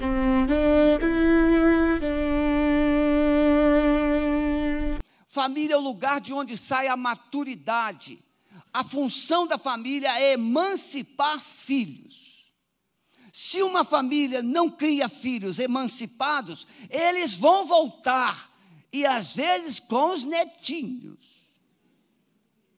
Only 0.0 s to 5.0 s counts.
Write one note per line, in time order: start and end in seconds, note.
0.00 0.48 C4
0.48 0.98 D4
1.00 2.00 E4
2.00 5.00 D4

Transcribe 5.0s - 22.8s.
Família é o lugar de onde sai a maturidade. A função da família é emancipar filhos. Se uma família não cria filhos emancipados, eles vão voltar, e às vezes com os netinhos.